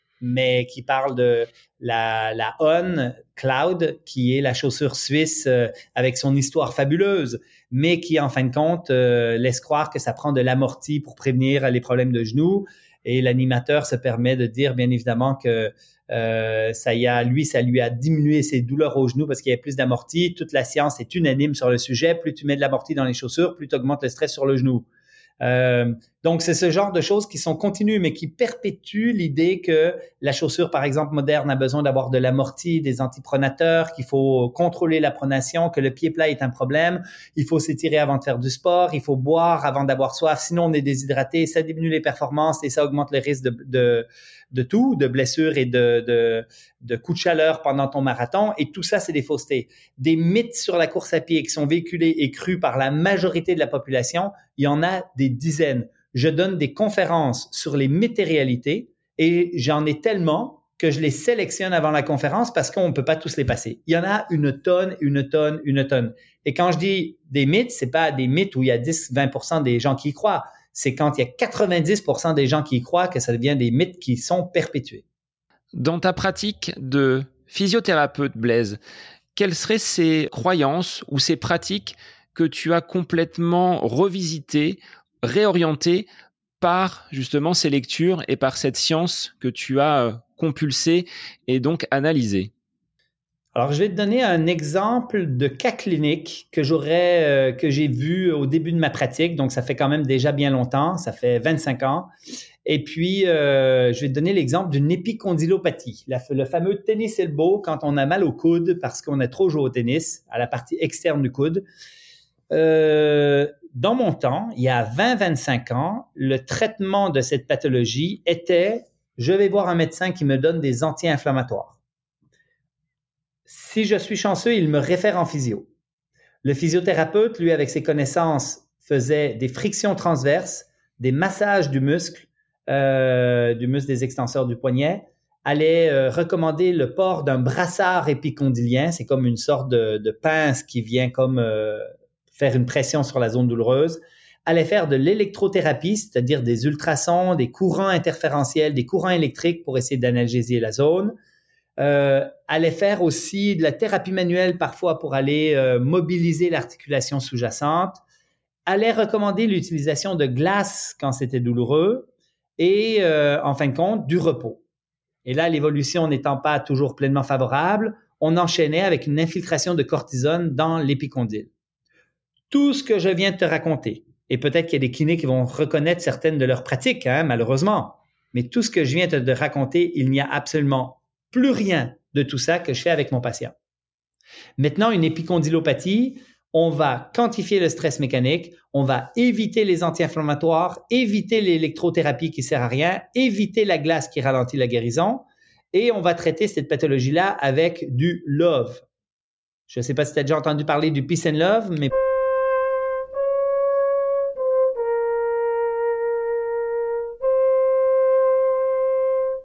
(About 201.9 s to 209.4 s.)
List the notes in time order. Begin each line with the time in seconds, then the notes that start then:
201.90 C5
203.13 C#5
204.36 C5
204.75 A#4
207.20 C5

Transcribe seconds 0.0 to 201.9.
mais qui parle de la, la On Cloud, qui est la chaussure suisse euh, avec son histoire fabuleuse, mais qui, en fin de compte, euh, laisse croire que ça prend de l'amorti pour prévenir les problèmes de genoux. Et l'animateur se permet de dire, bien évidemment, que euh, ça y a, lui, ça lui a diminué ses douleurs aux genoux parce qu'il y avait plus d'amorti. Toute la science est unanime sur le sujet. Plus tu mets de l'amorti dans les chaussures, plus tu augmentes le stress sur le genou. Euh, donc, c'est ce genre de choses qui sont continues, mais qui perpétuent l'idée que la chaussure, par exemple, moderne, a besoin d'avoir de l'amorti, des antipronateurs, qu'il faut contrôler la pronation, que le pied plat est un problème, il faut s'étirer avant de faire du sport, il faut boire avant d'avoir soif, sinon on est déshydraté, ça diminue les performances et ça augmente le risque de, de, de tout, de blessures et de, de, de coups de chaleur pendant ton marathon. Et tout ça, c'est des faussetés. Des mythes sur la course à pied qui sont véhiculés et crus par la majorité de la population, il y en a des dizaines je donne des conférences sur les météréalités et j'en ai tellement que je les sélectionne avant la conférence parce qu'on ne peut pas tous les passer. Il y en a une tonne, une tonne, une tonne. Et quand je dis des mythes, c'est pas des mythes où il y a 10, 20% des gens qui y croient. C'est quand il y a 90% des gens qui y croient que ça devient des mythes qui sont perpétués. Dans ta pratique de physiothérapeute, Blaise, quelles seraient ces croyances ou ces pratiques que tu as complètement revisitées, réorientées par justement ces lectures et par cette science que tu as euh, compulsée et donc analysée alors, je vais te donner un exemple de cas clinique que j'aurais, euh, que j'ai vu au début de ma pratique. Donc, ça fait quand même déjà bien longtemps. Ça fait 25 ans. Et puis, euh, je vais te donner l'exemple d'une épicondylopathie, le fameux tennis elbow quand on a mal au coude parce qu'on a trop joué au tennis, à la partie externe du coude. Euh, dans mon temps, il y a 20-25 ans, le traitement de cette pathologie était, je vais voir un médecin qui me donne des anti-inflammatoires. Si je suis chanceux, il me réfère en physio. Le physiothérapeute, lui, avec ses connaissances, faisait des frictions transverses, des massages du muscle, euh, du muscle des extenseurs du poignet, allait euh, recommander le port d'un brassard épicondylien, c'est comme une sorte de, pince qui vient comme euh, faire une pression sur la zone douloureuse, allait faire de l'électrothérapie, c'est-à-dire des ultrasons, des courants interférentiels, des courants électriques pour essayer d'analgésier la zone, euh, allait faire aussi de la thérapie manuelle parfois pour aller euh, mobiliser l'articulation sous-jacente, allait recommander l'utilisation de glace quand c'était douloureux et euh, en fin de compte du repos. Et là, l'évolution n'étant pas toujours pleinement favorable, on enchaînait avec une infiltration de cortisone dans l'épicondyle. Tout ce que je viens de te raconter, et peut-être qu'il y a des kinés qui vont reconnaître certaines de leurs pratiques, hein, malheureusement, mais tout ce que je viens de te raconter, il n'y a absolument plus rien de tout ça que je fais avec mon patient. Maintenant, une épicondylopathie, on va quantifier le stress mécanique, on va éviter les anti-inflammatoires, éviter l'électrothérapie qui sert à rien, éviter la glace qui ralentit la guérison, et on va traiter cette pathologie-là avec du love. Je ne sais pas si tu as déjà entendu parler du peace and love, mais